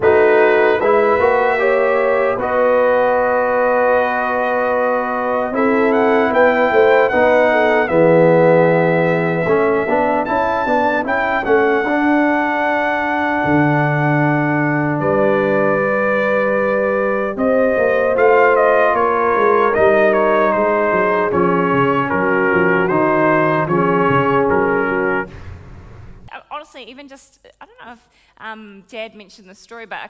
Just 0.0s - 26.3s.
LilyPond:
<<
  \new Staff \with { instrumentName = "trumpet" } { \time 4/4 \tempo 4 = 76 b'4 e''2 dis''4~ | dis''2. e''8 fis''8 | g''4 fis''4 e''2~ | e''4 a''4 g''8 fis''4.~ |
fis''2. d''4~ | d''2 dis''4 f''8 dis''8 | cis''4 dis''8 cis''8 c''4 cis''4 | ais'4 c''4 cis''4 ais'4 | }
  \new Staff \with { instrumentName = "horn" } { \time 4/4 fis'4 b'4 cis''4 b'4~ | b'2. a'4 | b'8 c''8 b'8 a'8 gis'2 | a'1~ |
a'2. b'4~ | b'2 c''2 | ais'2 gis'2 | fis'2 gis'4. fis'8 | }
  \new Staff \with { instrumentName = "trombone" } { \time 4/4 dis'4 e'8 fis'8 g'4 fis'4~ | fis'2. e'4~ | e'4 dis'4 b2 | cis'8 d'8 e'8 d'8 e'8 cis'8 d'4~ |
d'1 | g'2. f'4~ | f'4 dis'2 cis'4~ | cis'4 dis'4 cis'2 | }
  \new Staff \with { instrumentName = "tuba" } { \time 4/4 a4 gis8 ais4. b4~ | b2. c'4 | b8 a8 b4 e2 | a8 b8 cis'8 b8 cis'8 a8 d'4~ |
d'4 d2 g4~ | g2 c'8 ais8 a4 | ais8 gis8 g4 gis8 fis8 f8 cis8 | fis8 f8 dis4 f8 cis8 fis4 | }
>>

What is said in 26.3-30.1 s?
Uh, honestly, even just, I don't know if um, Dad mentioned the story, but a